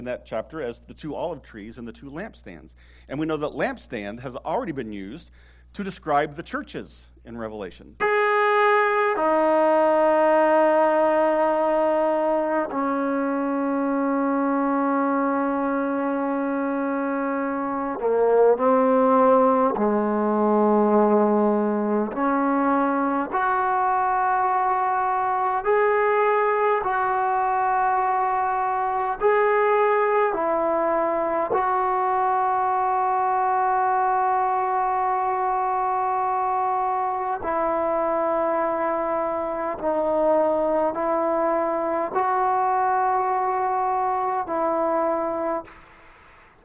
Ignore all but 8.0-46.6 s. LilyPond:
\new Staff \with { instrumentName = "trombone" } { \time 4/4 \tempo 4 = 51 gis'4 dis'2. | cis'1~ | cis'8 ais8 c'4 gis2 | cis'4 fis'2 gis'4 |
fis'2 gis'4 e'4 | fis'1~ | fis'4 e'2 dis'4 | e'4 fis'2 e'4 | }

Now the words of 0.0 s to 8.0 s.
that chapter as the two olive trees and the two lampstands. And we know that lampstand has already been used to describe the churches in Revelation.